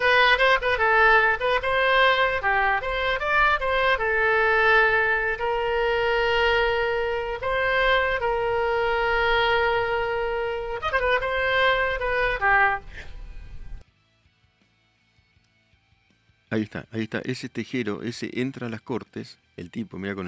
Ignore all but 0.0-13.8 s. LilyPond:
\new Staff \with { instrumentName = "oboe" } { \time 4/4 \tempo 4 = 150 b'4 c''8 b'8 a'4. b'8 | c''2 g'4 c''4 | d''4 c''4 a'2~ | a'4. ais'2~ ais'8~ |
ais'2~ ais'8 c''4.~ | c''8 ais'2.~ ais'8~ | ais'2. dis''16 c''16 b'8 | c''2 b'4 g'4 | }